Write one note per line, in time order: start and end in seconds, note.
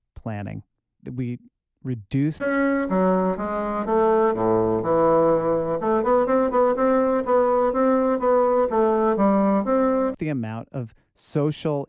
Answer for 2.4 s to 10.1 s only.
2.40 2.87 C#4
2.89 3.37 F#3
3.37 3.85 G#3
3.85 4.34 A3
4.34 4.82 A2
4.82 5.79 E3
5.80 6.03 A3
6.03 6.26 B3
6.26 6.50 C4
6.51 6.75 B3
6.75 7.24 C4
7.25 7.72 B3
7.72 8.19 C4
8.19 8.67 B3
8.69 9.16 A3
9.16 9.64 G3
9.64 10.12 C4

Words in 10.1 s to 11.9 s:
the amount of social